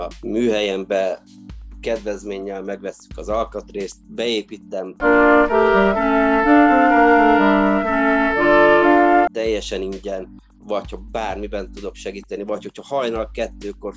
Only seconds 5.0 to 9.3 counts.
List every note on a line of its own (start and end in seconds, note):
5.00 5.48 A#3
5.00 5.48 D4
5.00 5.48 F4
5.00 5.49 D5
5.48 5.71 A3
5.48 5.95 G4
5.48 5.95 A#4
5.48 6.44 E5
5.73 5.96 G3
5.95 6.44 A3
5.95 6.42 C#4
5.95 6.90 A4
6.43 7.86 D4
6.43 6.69 D4
6.43 7.39 F5
6.69 6.92 C4
6.90 7.16 A#3
6.90 7.85 A#4
7.16 7.37 A3
7.37 7.82 G3
7.37 8.34 E5
7.82 8.30 A3
7.82 8.34 C#4
7.82 9.27 A4
8.35 8.80 D3
8.35 9.27 F4
8.35 8.82 D5
8.80 9.27 D4
8.80 9.27 F5